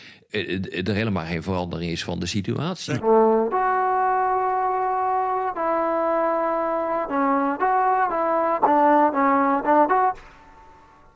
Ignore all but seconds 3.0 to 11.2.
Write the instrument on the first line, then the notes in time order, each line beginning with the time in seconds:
trombone
3.00 A3
3.51 F#4
5.55 E4
7.09 C#4
7.59 F#4
8.10 E4
8.65 D4
9.12 C#4
9.65 D4
9.88 F#4